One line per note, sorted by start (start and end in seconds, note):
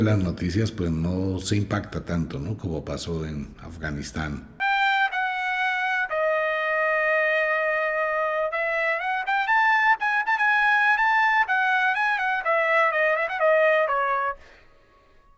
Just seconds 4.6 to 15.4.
4.60 5.09 G5
5.11 6.09 F#5
6.09 8.51 D#5
8.51 8.99 E5
8.99 9.24 F#5
9.26 9.47 G5
9.47 9.95 A5
9.99 10.23 G#5
10.26 10.38 A5
10.38 10.97 G#5
10.97 11.46 A5
11.47 11.95 F#5
11.95 12.18 G#5
12.18 12.42 F#5
12.44 12.91 E5
12.91 13.16 D#5
13.16 13.28 E5
13.28 13.39 F#5
13.39 13.87 D#5
13.87 14.36 C#5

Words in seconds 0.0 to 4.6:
las noticias, pues no se impacta tanto, ¿no? Como pasó en Afganistán,